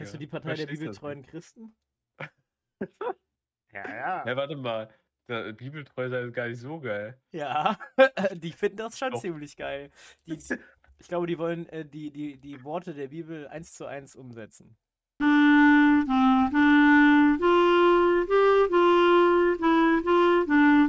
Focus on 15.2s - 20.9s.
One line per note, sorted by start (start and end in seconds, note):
15.20 16.06 D4
16.06 16.50 C4
16.51 17.38 D4
17.38 18.26 F4
18.27 18.69 G4
18.69 19.56 F4
19.58 20.02 E4
20.03 20.46 F4
20.46 20.88 D4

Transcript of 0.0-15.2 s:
Kennst du die Partei der das bibeltreuen Christen? nicht. Ja, Ja, warte mal. Bibeltreu sein ist gar nicht so geil. Ja, die finden das schon Doch. ziemlich geil. Die, ich glaube, die wollen äh, die, die, die Worte der Bibel eins zu eins umsetzen.